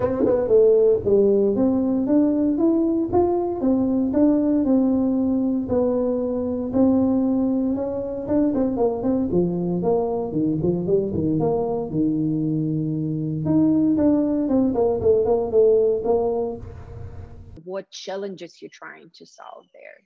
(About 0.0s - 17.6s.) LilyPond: \new Staff \with { instrumentName = "tuba" } { \time 4/4 \tempo 4 = 116 c'8 b8 a4 g4 c'4 | d'4 e'4 f'4 c'4 | d'4 c'2 b4~ | b4 c'2 cis'4 |
d'8 c'8 ais8 c'8 f4 ais4 | dis8 f8 g8 dis8 ais4 dis4~ | dis2 dis'4 d'4 | c'8 ais8 a8 ais8 a4 ais4 | }